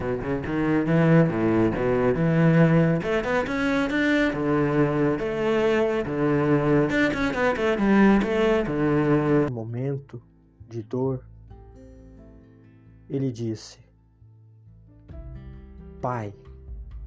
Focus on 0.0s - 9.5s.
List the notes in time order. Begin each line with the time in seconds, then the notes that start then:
0.00 B2
0.22 C#3
0.46 D#3
0.86 E3
1.29 A2
1.75 B2
2.14 E3
3.02 A3
3.24 B3
3.46 C#4
3.89 D4
4.33 D3
5.19 A3
6.05 D3
6.89 D4
7.13 C#4
7.34 B3
7.56 A3
7.78 G3
8.22 A3
8.66 D3